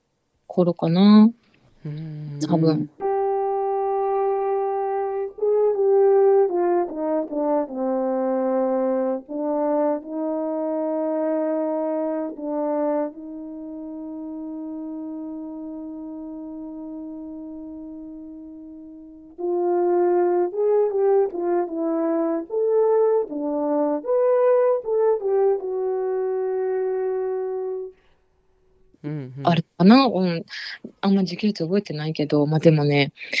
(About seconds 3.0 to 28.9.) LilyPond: \new Staff \with { instrumentName = "horn" } { \time 4/4 \tempo 4 = 77 g'2. gis'8 g'8~ | g'8 f'8 dis'8 d'8 c'2 | d'4 dis'2. | d'4 dis'2.~ |
dis'1~ | dis'4 f'4. gis'8 g'8 f'8 | e'4 a'4 d'4 b'4 | a'8 g'8 fis'2. | }